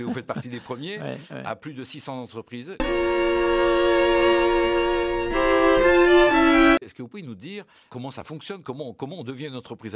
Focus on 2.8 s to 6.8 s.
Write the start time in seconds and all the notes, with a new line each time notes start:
2.80 A#3 C#5 A#5
2.86 F4
5.31 E4 G4 C5
5.82 F4 A5
6.07 D5
6.29 C#4 E4 E5
6.52 G5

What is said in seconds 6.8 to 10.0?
Est-ce que vous pouvez nous dire comment ça fonctionne, comment, comment on devient une entreprise